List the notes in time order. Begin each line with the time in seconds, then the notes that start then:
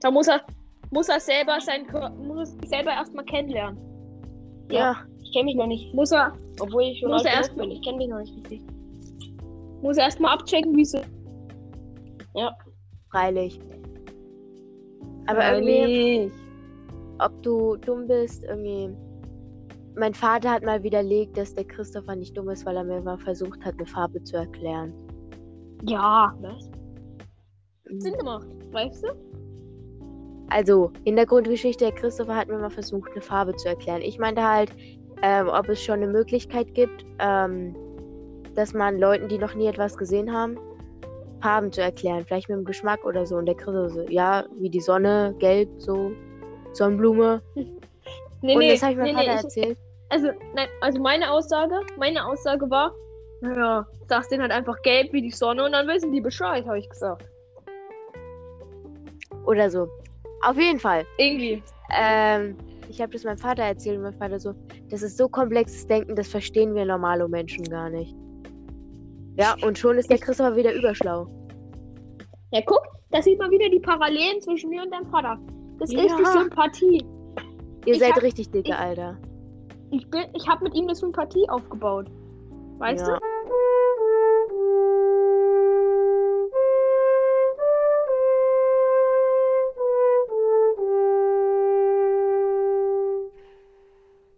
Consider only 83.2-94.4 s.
83.20 A4
83.49 B4
83.96 A4
84.48 G4
86.52 C5
87.57 D5
88.07 C5
89.76 B4
90.28 A4
90.76 G4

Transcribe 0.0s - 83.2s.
Da muss er, muss er selber sein, muss er sich selber erstmal kennenlernen. Ja, Ich kenne mich noch nicht, Muss er, obwohl ich schon Muss alt er erst- bin. Ich kenne mich noch nicht richtig. muss er erstmal abchecken, wie so. freilich. Aber irgendwie, ob du dumm bist, irgendwie. Mein Vater hat mal widerlegt, dass der Christopher nicht dumm ist, weil er mir mal versucht hat, eine Farbe zu erklären. Ja, Was? Sinn gemacht, weißt du? Also, Hintergrundgeschichte, der Christopher hat mir mal versucht, eine Farbe zu erklären. Ich meinte halt, ähm, ob es schon eine Möglichkeit gibt, ähm, dass man Leuten, die noch nie etwas gesehen haben, Farben zu erklären. Vielleicht mit dem Geschmack oder so. Und der Christopher so, ja, wie die Sonne, gelb, so, Sonnenblume. Nee, Und nee, das habe ich meinem nee, Vater nee, ich, erzählt. also, nein, also meine Aussage, meine Aussage war, naja, sagst denen halt einfach gelb wie die Sonne und dann wissen die Bescheid, habe ich gesagt. Oder so. Auf jeden Fall. Irgendwie. Ähm, ich habe das meinem Vater erzählt und mein Vater so, das ist so komplexes Denken, das verstehen wir normale Menschen gar nicht. Ja, und schon ist der Christopher wieder überschlau. Ja, guck, da sieht man wieder die Parallelen zwischen mir und deinem Vater. Das Ja. ist die Sympathie. Ihr Ich seid hab- richtig dicke, ich- Alter. Ich bin, ich habe mit ihm eine Sympathie aufgebaut. Weißt ja.